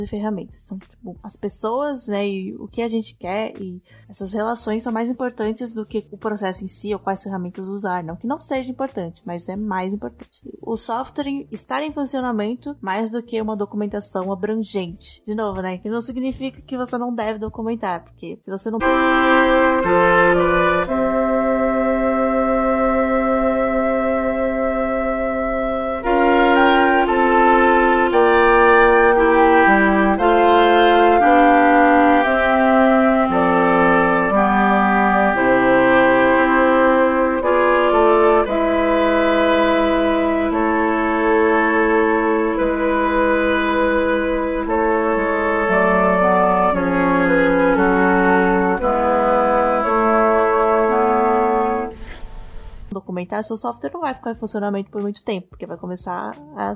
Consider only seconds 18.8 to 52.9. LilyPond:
<<
  \new Staff \with { instrumentName = "flute" } { \time 4/4 \tempo 4 = 58 c''4. d''8 e''2~ | e''2. f''8 g''8 | a''4 g''2 f''4~ | f''4 e''4 d''2 |
c''2 d''4 e''4~ | e''4 cis''2 b'4~ | b'4 cis''4 d''4 cis''8 b'8 | a'4 b'4 cis''2 | }
  \new Staff \with { instrumentName = "oboe" } { \time 4/4 g'4 a'8 b'8 c''2~ | c''2. ais'4 | a'4 d''4 g'4 c''4 | g'2 a'4 g'4~ |
g'2 gis'8 a'8 b'4~ | b'4 a'2 b'4~ | b'4 a'2 gis'4 | fis'4 e'2. | }
  \new Staff \with { instrumentName = "clarinet" } { \time 4/4 e'4 f'4 g'2~ | g'2. f'4~ | f'2 e'4 f'4 | d'4 c'2 b4 |
e'2 f'4 e'4~ | e'1~ | e'2 a8 b8 cis'4~ | cis'4 b4 a4 b4 | }
  \new Staff \with { instrumentName = "bassoon" } { \time 4/4 c'4 f4 c'2~ | c'2. cis'4 | c'4 ais4. g8 a4 | b4 c'4 f4 g4 |
c4 c'4 b8 a8 gis4~ | gis4 a2 gis4~ | gis4 a8 gis8 fis4 f4 | fis4 gis4 a2 | }
>>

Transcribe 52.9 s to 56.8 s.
documentar, seu software não vai ficar em funcionamento por muito tempo, porque vai começar a